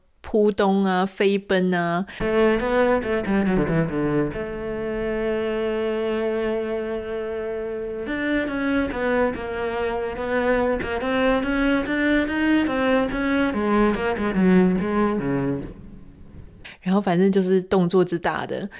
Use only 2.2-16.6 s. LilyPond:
\new Staff \with { instrumentName = "cello" } { \time 4/4 \tempo 4 = 143 a4 b4 a8 g8 fis16 d16 e8 | d4 a2.~ | a1~ | a2 d'4 cis'4 |
b4 ais2 b4~ | b8 ais8 c'4 cis'4 d'4 | dis'4 c'4 cis'4 gis4 | ais8 gis8 fis4 gis4 cis4 | }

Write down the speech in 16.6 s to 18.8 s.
然后反正就是动作之大的。